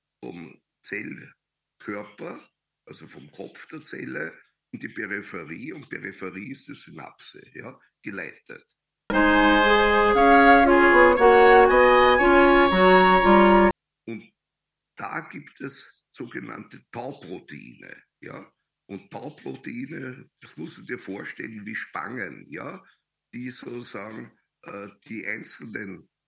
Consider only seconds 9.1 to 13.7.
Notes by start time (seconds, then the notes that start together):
9.10 G#3 D#4 C5 G#5
9.65 G#4
10.14 C#4 C#5 F5
10.63 F4 G#4 C#5
10.92 B3
11.15 A#3 F#4 C#5 F#5
11.66 B3 D#5 G#5
12.18 C#4 F4 C#5
12.70 F#3 F#4 A#5
13.21 G3 F4